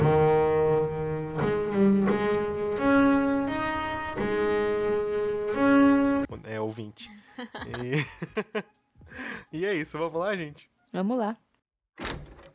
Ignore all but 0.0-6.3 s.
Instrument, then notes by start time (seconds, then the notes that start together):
double bass
0.00 D#3
1.41 G#3
1.72 G3
2.09 G#3
2.77 C#4
3.47 D#4
4.18 G#3
5.54 C#4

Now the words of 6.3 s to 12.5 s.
É ouvinte. E... e é isso, vamos lá, gente. Vamos lá.